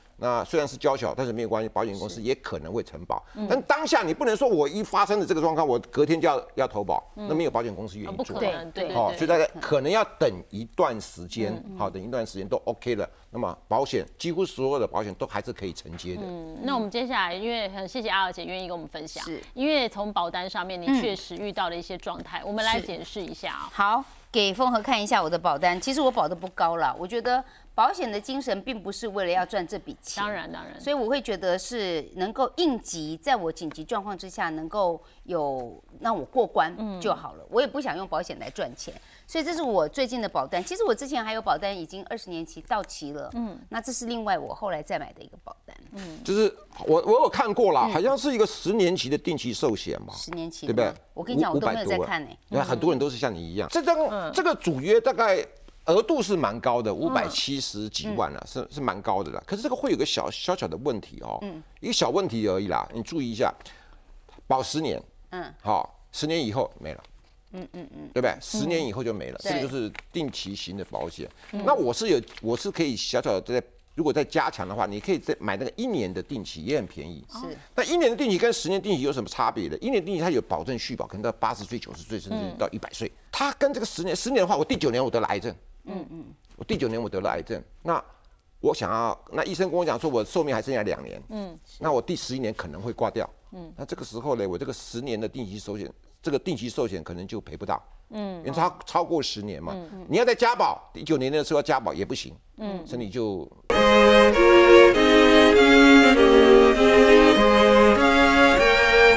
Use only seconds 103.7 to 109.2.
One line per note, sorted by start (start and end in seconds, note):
103.70 104.31 G#4
103.70 104.31 C5
103.70 104.31 D#5
103.76 104.35 G#3
104.31 104.94 A#3
104.31 104.94 F4
104.31 104.92 A#4
104.31 104.94 C#5
104.92 105.55 C4
104.92 105.54 D#4
104.92 106.14 G#4
104.92 105.54 D#5
105.55 106.75 C#4
105.55 106.02 C#4
105.55 106.16 F5
106.02 106.14 C4
106.14 106.74 A#3
106.14 106.76 G4
106.14 107.98 D#5
106.75 107.35 C4
106.75 107.06 C4
106.75 107.36 G#4
107.07 107.38 D#4
107.35 107.95 G#3
107.35 108.59 G#4
107.35 107.96 C5
107.95 108.56 C#4
107.95 109.17 C#5
107.95 108.59 F5
108.58 109.17 A#3
108.58 109.17 A#4
108.58 109.17 G5